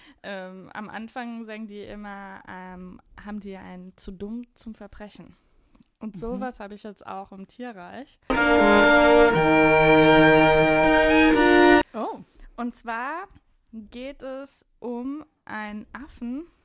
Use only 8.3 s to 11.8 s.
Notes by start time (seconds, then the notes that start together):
8.30 A#3 D4 A#4 F5
8.60 G#3
8.83 A#3
9.33 D#3 D#4 G5
10.83 D#4
11.07 G#5
11.33 D4 F4 A#5